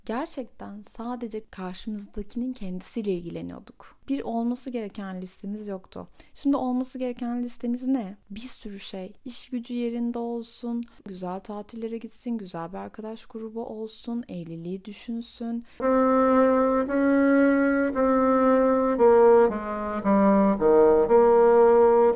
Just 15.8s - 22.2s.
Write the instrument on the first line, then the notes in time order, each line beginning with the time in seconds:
bassoon
15.80 C4
16.87 C#4
17.94 C4
18.97 A#3
19.48 G#3
20.03 G3
20.59 D#3
21.07 A#3